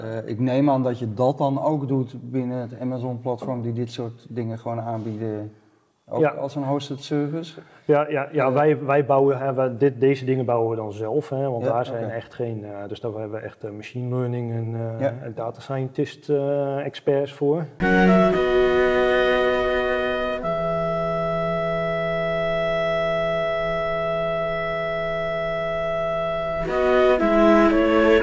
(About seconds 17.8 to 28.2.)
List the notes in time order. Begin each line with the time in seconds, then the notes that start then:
17.80 F#3 C#4 A#4 F#5
18.07 F#4 E5
18.31 B3 B4 D#5
20.39 E3 G#4 E5
26.65 B3 F#4 D#5
27.18 G#3 E4 E5
27.70 A3 C#5
28.01 A4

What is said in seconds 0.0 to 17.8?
Eh, ik neem aan dat je dat dan ook doet binnen het Amazon-platform die dit soort dingen gewoon aanbieden. Ook Ja. als een hosted service. Ja, ja, ja wij, wij bouwen, hè, wij- dit, deze dingen bouwen we dan zelf, hè, want Ja, daar zijn echt geen, eh, dus daar hebben we echt eh, machine learning en, eh, Ja. en data scientist eh, experts voor.